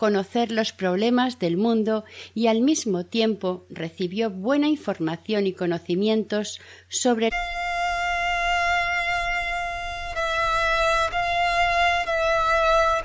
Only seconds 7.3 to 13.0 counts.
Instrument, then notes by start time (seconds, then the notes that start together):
violin
7.31 F5
10.15 E5
11.11 F5
12.06 E5